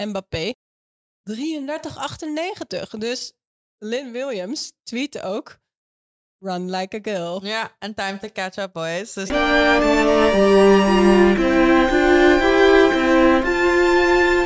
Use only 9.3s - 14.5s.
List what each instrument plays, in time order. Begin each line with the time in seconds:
9.30 cello A#3, viola D4, violin D5 G5
9.80 cello A3, violin A5
10.07 violin A#5
10.31 cello G3, viola G4
10.86 viola F4
11.36 cello C4, viola E4, violin C5 G5
11.89 cello D4, viola F4
12.39 cello E4, viola G4
12.90 cello C4, viola E4
13.42 cello F4, viola F4, violin A5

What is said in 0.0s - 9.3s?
Mbappé 33,98. Dus Lynn Williams tweet ook. Run like a girl. Ja, en time to catch up, boys. Dus